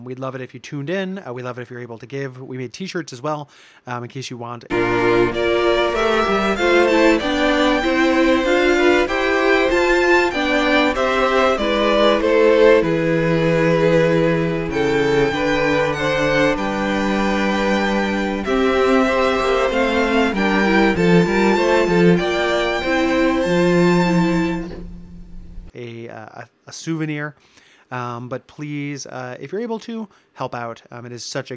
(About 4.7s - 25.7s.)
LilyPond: <<
  \new Staff \with { instrumentName = "violin" } { \time 4/4 \tempo 4 = 96 ais'4 d''4 e''4 f''8 a''8 | g''2 f''4 g''4 | a''4 g''4 e''4 d''4 | c''4 b'2. |
g''2 fis''4 g''4~ | g''2 e''2 | f''4 g''4 a''2 | g''2 a''2 | }
  \new Staff \with { instrumentName = "violin" } { \time 4/4 f'4 ais'2 c''4 | d''4 c''4. b'8 c''4~ | c''4 d''4 c''4 b'4 | a'4 gis'2. |
a'4 b'4 c''4 b'4~ | b'2 g'4 c''4~ | c''4 ais'4 a'8 ais'8 c''8 a'8 | d''4 c''2. | }
  \new Staff \with { instrumentName = "viola" } { \time 4/4 d'4 f'4 g'4 f'8 e'8 | d'4 e'4 f'4 g'4 | f'4 d'4 g'4 e'4~ | e'1~ |
e'4 d'2.~ | d'2 c'4 g'4 | c'4 d'8 e'8 f'2~ | f'4 e'4 f'4 e'4 | }
  \new Staff \with { instrumentName = "cello" } { \time 4/4 ais,4 ais4 a8 g8 a4 | b4 c'4 d'4 e'4 | f'4 b4 c'4 gis4 | a4 e2. |
cis4 d2 g4~ | g2 c'4. ais8 | a4 g4 f8 g8 a8 f8 | ais4 c'4 f2 | }
>>